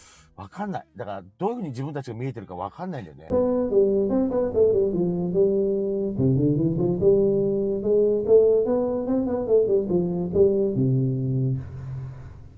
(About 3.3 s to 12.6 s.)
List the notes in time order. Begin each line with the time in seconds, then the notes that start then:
3.30 B3
3.70 G3
4.09 C4
4.30 B3
4.54 A3
4.73 G3
4.93 F3
5.33 G3
6.17 C3
6.36 D3
6.56 E3
6.78 F3
7.00 G3
7.83 G#3
8.26 A3
8.65 B3
9.06 C4
9.26 B3
9.47 A3
9.67 G3
9.89 F3
10.33 G3
10.75 C3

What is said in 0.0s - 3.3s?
わかんない。だから、どういうふうに自分たちが見えてるかわかんないんだよね。